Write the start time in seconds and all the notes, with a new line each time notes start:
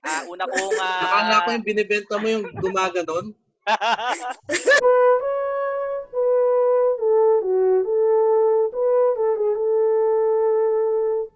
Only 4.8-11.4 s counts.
4.81 B4
5.20 C#5
6.12 B4
6.98 A4
7.41 F#4
7.84 A4
8.72 B4
9.15 A4
9.36 G#4
9.55 A4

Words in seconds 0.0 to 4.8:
Ah, una pong ah, Akala ko yung binibenta mo yung gumaganon.